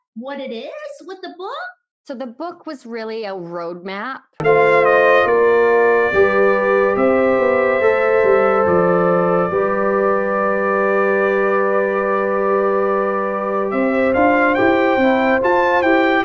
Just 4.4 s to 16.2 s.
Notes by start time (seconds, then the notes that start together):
4.40 A3 F4 C5 F5
4.85 D#5
5.25 A#3 A#4 D5
6.12 G3 G4 B4
6.96 C4 C5 E5
7.39 B3
7.80 A3 A4
8.23 G3
8.65 F3 D5
9.51 G3 G4 B4
13.70 C4 C5 E5
14.13 D4 F4 F5
14.54 E4 G4 G5
14.97 C4 E4
15.41 F4 A5
15.82 E4 G4 G5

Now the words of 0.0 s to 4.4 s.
what it is with the book so the book was really a roadmap